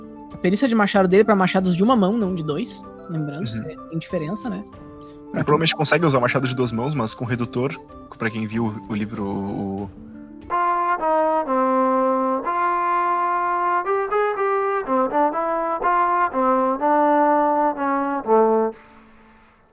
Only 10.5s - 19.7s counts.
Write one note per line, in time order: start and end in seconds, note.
10.50 10.98 F4
10.99 11.46 D#4
11.46 12.42 C4
12.45 13.85 F4
13.85 14.09 G4
14.10 14.35 G#4
14.36 14.84 G4
14.85 15.10 C4
15.10 15.32 D4
15.32 15.80 E4
15.82 16.31 F4
16.32 16.79 C4
16.79 17.75 D4
17.75 18.24 C#4
18.24 18.72 A3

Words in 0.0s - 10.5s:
A perícia de machado dele é pra machados de uma mão, não de dois. Lembrando, Uhum. é- tem diferença, né? Ele provavelmente consegue usar machado de duas mãos, mas com redutor, pra quem viu o livro, o,